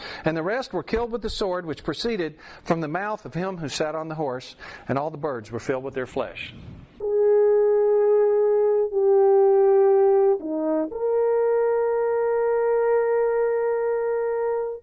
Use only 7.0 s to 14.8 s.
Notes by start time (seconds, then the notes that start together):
7.00 G#4
8.91 G4
10.40 D#4
10.91 A#4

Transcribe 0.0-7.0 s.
and the rest were killed with the sword which proceeded from the mouth of him who sat on the horse, and all the birds were filled with their flesh.